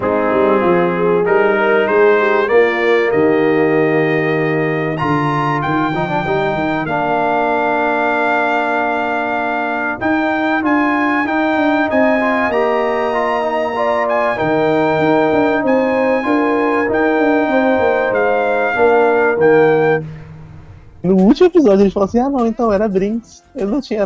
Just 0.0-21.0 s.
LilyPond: <<
  \new Staff \with { instrumentName = "trumpet" } { \time 4/4 \tempo 4 = 96 gis'2 ais'4 c''4 | d''4 dis''2. | ais''4 g''2 f''4~ | f''1 |
g''4 gis''4 g''4 gis''4 | ais''2~ ais''8 gis''8 g''4~ | g''4 gis''2 g''4~ | g''4 f''2 g''4 | }
  \new Staff \with { instrumentName = "horn" } { \time 4/4 dis'4 f'8 gis'4 ais'8 gis'8 g'8 | f'4 g'2. | ais'1~ | ais'1~ |
ais'2. dis''4~ | dis''2 d''4 ais'4~ | ais'4 c''4 ais'2 | c''2 ais'2 | }
  \new Staff \with { instrumentName = "trombone" } { \time 4/4 c'2 dis'2 | ais1 | f'4. dis'16 d'16 dis'4 d'4~ | d'1 |
dis'4 f'4 dis'4. f'8 | g'4 f'8 dis'8 f'4 dis'4~ | dis'2 f'4 dis'4~ | dis'2 d'4 ais4 | }
  \new Staff \with { instrumentName = "tuba" } { \time 4/4 gis8 g8 f4 g4 gis4 | ais4 dis2. | d4 dis8 f8 g8 dis8 ais4~ | ais1 |
dis'4 d'4 dis'8 d'8 c'4 | ais2. dis4 | dis'8 d'8 c'4 d'4 dis'8 d'8 | c'8 ais8 gis4 ais4 dis4 | }
>>